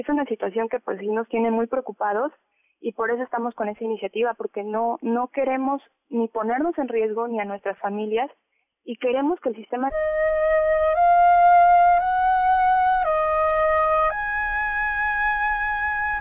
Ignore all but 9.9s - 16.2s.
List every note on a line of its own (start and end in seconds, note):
9.90 10.94 D#5
10.94 11.99 F5
11.99 13.04 F#5
13.04 14.09 D#5
14.09 16.20 G#5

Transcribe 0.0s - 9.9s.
es una situación que pues sí nos tiene muy preocupados y por eso estamos con esa iniciativa, porque no, no queremos ni ponernos en riesgo ni a nuestras familias y queremos que el sistema